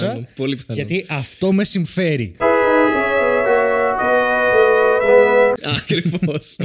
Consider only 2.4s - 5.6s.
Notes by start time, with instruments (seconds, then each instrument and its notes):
2.40 tuba E4, trombone G#4, horn B4, trumpet E5
2.62 tuba D#4
2.92 tuba C#4, horn C#5
3.19 tuba B3
3.44 tuba A#3, trombone F#4
3.97 tuba B3, horn B4, trumpet D#5
4.51 tuba A3
5.00 tuba G#3, trombone B3, trumpet E5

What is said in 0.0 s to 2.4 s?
Πιθανό, πολύ πιθανό. Γιατί αυτό με συμφέρει.